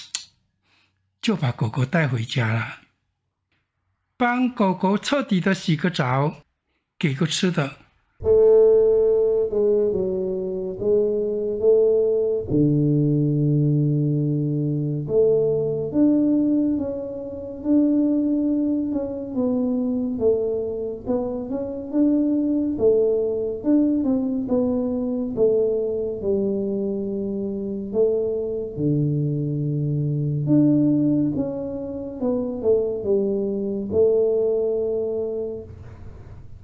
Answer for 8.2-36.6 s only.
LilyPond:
\new Staff \with { instrumentName = "tuba" } { \time 4/4 \tempo 4 = 70 a4. gis8 fis4 gis4 | a4 d2. | a4 d'4 cis'4 d'4~ | d'8 cis'8 b4 a4 b8 cis'8 |
d'4 a4 d'8 c'8 b4 | a4 g2 a4 | d2 d'4 cis'4 | b8 a8 g4 a2 | }